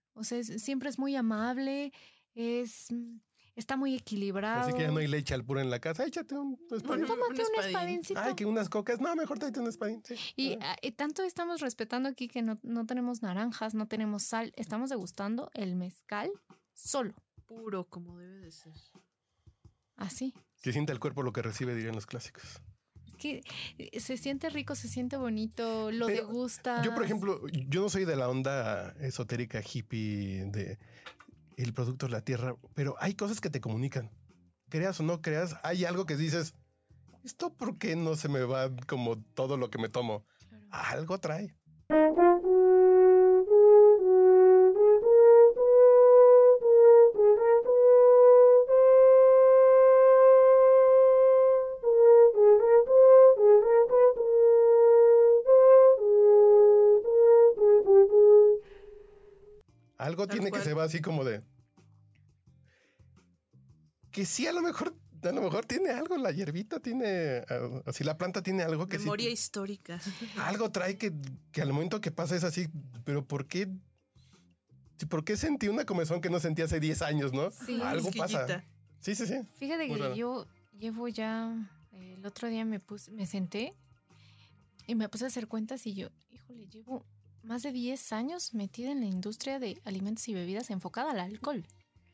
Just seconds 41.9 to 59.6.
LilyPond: \new Staff \with { instrumentName = "horn" } { \time 4/4 \tempo 4 = 115 dis'8 f'8 fis'2 gis'4 | fis'4. gis'8 ais'4 b'4~ | b'4 ais'4 gis'8 ais'8 b'4~ | b'4 c''2.~ |
c''2. ais'4 | gis'8 ais'8 c''4 gis'8 ais'8 b'8 ais'8~ | ais'2 c''4 gis'4~ | gis'4 ais'4 gis'8 g'8 gis'4 | }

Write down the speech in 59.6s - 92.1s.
Algo Tal tiene cual. que se va así como de... Que sí, a lo mejor, a lo mejor tiene algo, la hierbita tiene, así la planta tiene algo que sí- Memoria histórica. algo trae que, que al momento que pasa es así, pero ¿por qué? ¿Por qué sentí una comezón que no sentí hace 10 años, no? Sí. algo pasa. Sí, sí, sí. Fíjate Muy que raro. yo llevo ya, eh, el otro día me puse, me senté y me puse a hacer cuentas y yo, híjole, llevo más de 10 años metida en la industria de alimentos y bebidas enfocada al alcohol.